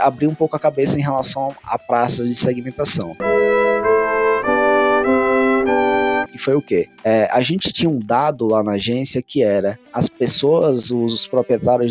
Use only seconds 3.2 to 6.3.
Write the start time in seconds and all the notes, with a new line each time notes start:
3.20 G#3 E4 B4 E5
3.82 A3 A4 C5
4.43 B3 D4 G4 D5
5.03 C4 E5
5.65 B3 D4 G5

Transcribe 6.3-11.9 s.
Que foi o quê? É, a gente tinha um dado lá na agência que era as pessoas, os proprietários